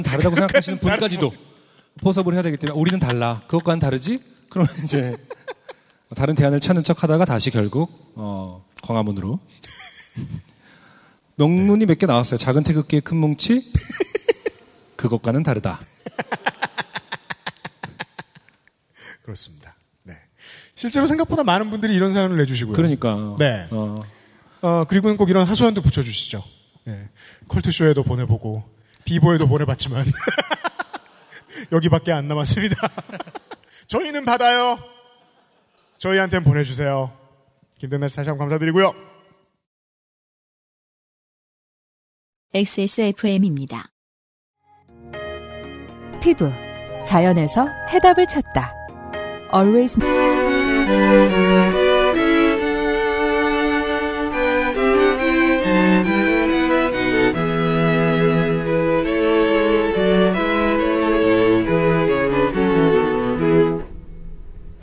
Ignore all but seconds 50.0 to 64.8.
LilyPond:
<<
  \new Staff \with { instrumentName = "violin" } { \time 4/4 \tempo 4 = 139 b'4 fis''4 b'4 cis''4 | d''4 e''4 fis''2~ | fis''2 g''4 e''8 fis''8 | g''4 a''4 g''4 fis''8 e''8 |
fis''4 e''2. | b'4 cis''2 d''4 | e''4 cis''2 b'4 | cis''8 b'8 a'2 gis'4 | }
  \new Staff \with { instrumentName = "violin" } { \time 4/4 fis'2 b'4 ais'4 | b'4 a'2.~ | a'2 b'4 g'4 | c''2 b'2~ |
b'8 a'8 gis'2.~ | gis'4 a'2. | b'4. a'16 gis'16 a'4 gis'4~ | gis'4 fis'2 e'4 | }
  \new Staff \with { instrumentName = "viola" } { \time 4/4 d'4 cis'4 d'4 fis'4~ | fis'4 e'4 d'2~ | d'2. c'8 d'8 | e'4 dis'4 e'2 |
dis'4 b2. | e'2. fis'4 | e'1~ | e'8 d'8 cis'4 b2 | }
  \new Staff \with { instrumentName = "cello" } { \time 4/4 b4. a8 g4 fis4 | b4 cis'4 d'2~ | d'2 b4 c'4~ | c'4 fis4 g8 a8 b4 |
b,4 e2.~ | e4 a4 gis4 fis4 | gis4 a4 a,4 e4 | cis4 fis8 e8 dis8 b,8 e4 | }
>>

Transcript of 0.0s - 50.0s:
다르다고 생각하시는 분까지도 포섭을 해야 되기 때문에 우리는 달라. 그것과는 다르지? 그러면 이제 다른 대안을 찾는 척 하다가 다시 결국 어, 광화문으로 명문이 몇개 나왔어요. 작은 태극기의 큰 뭉치 그것과는 다르다. 그렇습니다. 네. 실제로 생각보다 많은 분들이 이런 사연을 내주시고요. 그러니까 네. 어, 어, 그리고는 꼭 이런 하소연도 붙여주시죠. 네. 컬투쇼에도 보내보고, 비보에도 보내봤지만, 여기밖에 안 남았습니다. 저희는 받아요. 저희한텐 보내주세요. 김대나 씨 다시 한번 감사드리고요. XSFM입니다. 피부 자연에서 해답을 찾다. Always